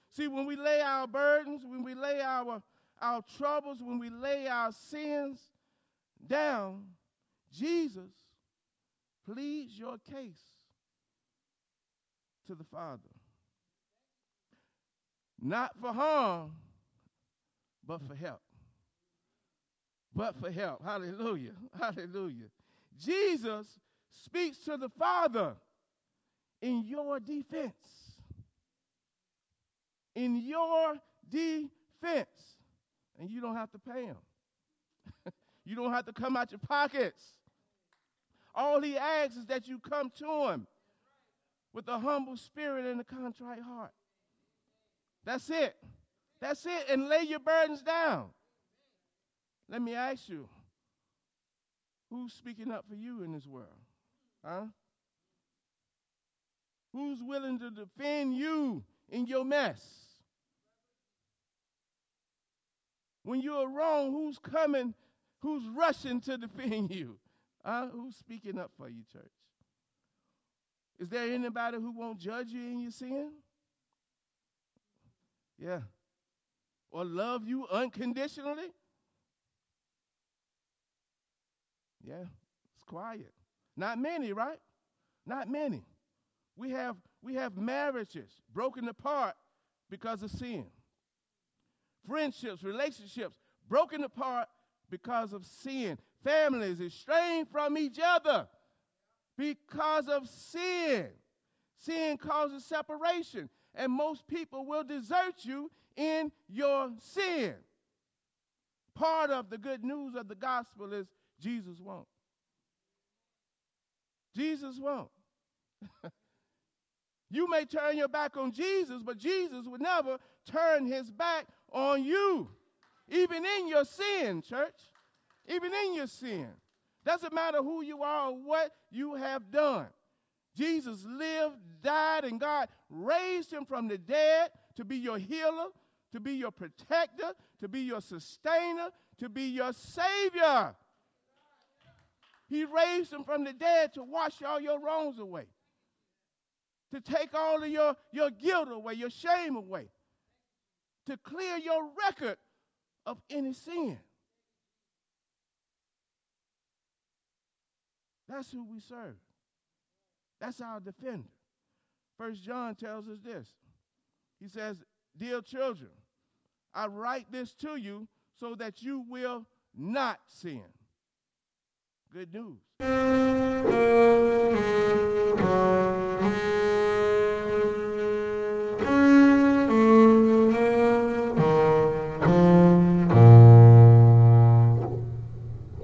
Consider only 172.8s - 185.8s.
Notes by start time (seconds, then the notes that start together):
172.80 C4
173.70 A#3
174.53 G#3
175.41 F#3
176.23 G#3
178.84 C#4
179.68 A3
180.52 A#3
181.37 D#3
182.26 F3
183.12 A#2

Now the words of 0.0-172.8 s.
See, when we lay our burdens, when we lay our, our troubles, when we lay our sins down, Jesus pleads your case to the Father. Not for harm, but for help but for help. Hallelujah. Hallelujah. Jesus speaks to the Father in your defense. In your defense. And you don't have to pay him. you don't have to come out your pockets. All he asks is that you come to him with a humble spirit and a contrite heart. That's it. That's it. And lay your burdens down. Let me ask you who's speaking up for you in this world? Huh? Who's willing to defend you in your mess? When you're wrong, who's coming, who's rushing to defend you? Huh? Who's speaking up for you, church? Is there anybody who won't judge you in your sin? Yeah. Or love you unconditionally? Yeah, it's quiet. Not many, right? Not many. We have we have marriages broken apart because of sin. Friendships, relationships broken apart because of sin. Families estranged from each other because of sin. Sin causes separation, and most people will desert you in your sin. Part of the good news of the gospel is Jesus won't. Jesus won't. you may turn your back on Jesus, but Jesus would never turn his back on you, even in your sin, church. Even in your sin. Doesn't matter who you are or what you have done. Jesus lived, died, and God raised him from the dead to be your healer, to be your protector, to be your sustainer, to be your savior. He raised him from the dead to wash all your wrongs away, to take all of your, your guilt away, your shame away, to clear your record of any sin. That's who we serve. That's our defender. First John tells us this. He says, Dear children, I write this to you so that you will not sin. Good news.